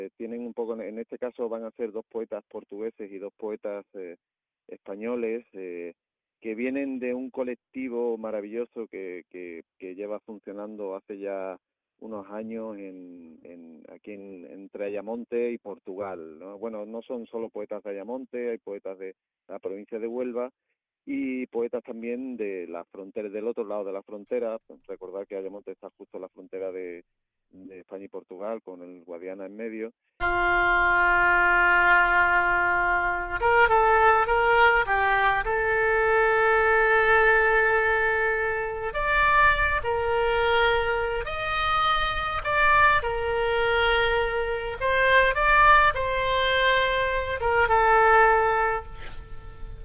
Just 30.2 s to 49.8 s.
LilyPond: \new Staff \with { instrumentName = "oboe" } { \time 4/4 \tempo 4 = 103 f'1~ | f'4. ais'8 a'4 ais'4 | g'4 a'2.~ | a'2. d''4~ |
d''8 ais'2~ ais'8 dis''4~ | dis''4 d''4 ais'2~ | ais'4 c''4 d''4 c''4~ | c''4. ais'8 a'2 | }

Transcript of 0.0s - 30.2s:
tienen un poco, en este caso van a ser dos poetas portugueses y dos poetas españoles que vienen de un colectivo maravilloso que, que, que lleva funcionando hace ya unos años en, en aquí en, entre Ayamonte y Portugal. ¿no? Bueno, no son solo poetas de Ayamonte, hay poetas de la provincia de Huelva y poetas también de la frontera, del otro lado de la frontera. Recordar que Ayamonte está justo en la frontera de, de España y Portugal, con el Guadiana en medio.